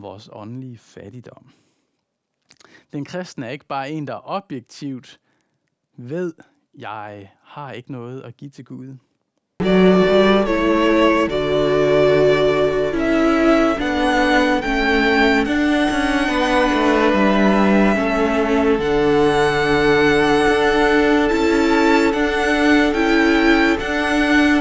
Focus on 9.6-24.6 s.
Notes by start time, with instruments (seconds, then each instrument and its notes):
9.60 cello F#3, viola F#4, violin A4 D5
10.09 cello G3
10.45 cello A3, viola E4, violin C#5
11.27 cello D3, viola F#4, violin D5
12.92 cello C#4, viola E4
12.99 violin E5
13.77 cello B3, viola D4, violin F#5
14.61 cello A3, viola C#4, violin G5
15.44 cello D4, viola D4, violin F#5
15.90 cello C#4
16.28 cello B3, violin B4
16.73 cello A3
17.12 cello G3, violin E5
17.94 cello A3, viola C#4, violin A4
18.78 cello D3, viola D4, violin F#5
20.47 cello D4
21.28 cello C#4, viola E4, violin A5
22.12 cello D4, viola D4, violin F#5
22.92 cello C#4, viola E4, violin G5
23.79 viola D4, cello D4, violin F#5